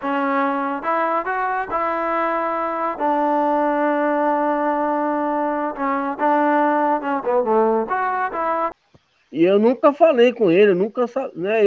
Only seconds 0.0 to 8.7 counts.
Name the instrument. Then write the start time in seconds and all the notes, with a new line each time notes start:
trombone
0.02 C#4
0.83 E4
1.25 F#4
1.70 E4
2.98 D4
5.75 C#4
6.19 D4
7.01 C#4
7.24 B3
7.44 A3
7.89 F#4
8.32 E4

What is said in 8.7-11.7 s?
E eu nunca falei com ele, nunca né?